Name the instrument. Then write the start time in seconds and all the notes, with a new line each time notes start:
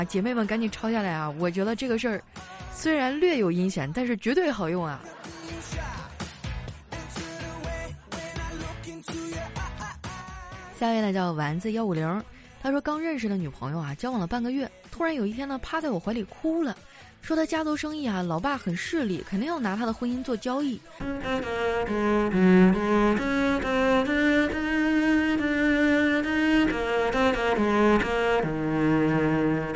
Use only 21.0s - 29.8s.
cello
21.00 C#4
21.23 C4
21.43 A#3
21.87 G#3
22.32 F#3
22.73 G#3
23.17 C#4
23.62 C4
24.06 D4
24.52 D#4
25.39 D4
26.24 D#4
26.71 A#3
27.13 C4
27.34 A#3
27.56 G#3
28.02 A#3
28.43 D#3